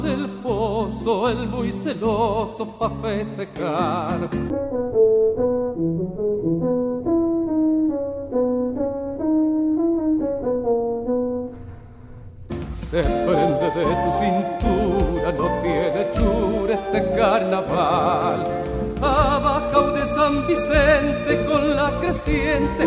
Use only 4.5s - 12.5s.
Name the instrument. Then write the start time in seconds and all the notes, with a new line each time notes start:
tuba
4.50 C#4
4.71 B3
4.92 A3
5.36 B3
5.75 E3
5.96 F#3
6.16 G#3
6.41 E3
6.60 B3
7.05 E4
7.46 D#4
7.88 C#4
8.32 B3
8.76 C#4
9.18 D#4
9.77 E4
9.96 D#4
10.20 C#4
10.42 B3
10.63 A#3
11.06 B3